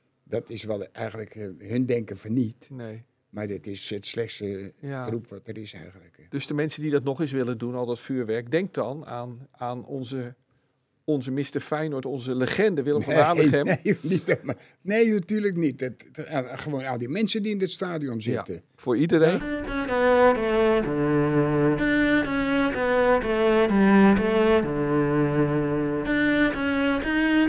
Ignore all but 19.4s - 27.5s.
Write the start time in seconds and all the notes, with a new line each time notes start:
19.40 D4
19.67 C#4
19.88 B3
20.35 A3
20.85 D3
21.78 D4
22.25 C#4
22.74 B3
23.22 A3
23.69 G3
24.17 A3
24.63 D3
26.05 D4
26.53 C#4
27.03 D#4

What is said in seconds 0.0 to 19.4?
Dat is wel eigenlijk eh, hun denken van niet. nee. Maar dit is het slechtste Ja. troep wat er is eigenlijk. Dus de mensen die dat nog eens willen doen, al dat vuurwerk, denk dan aan, aan onze, onze Mr. Feyenoord, onze legende Willem van Hanegem. nee, niet, helemaal. nee, natuurlijk niet. Het, het- eh, gewoon al die mensen die in het stadion zitten. Ja, voor Daar iedereen.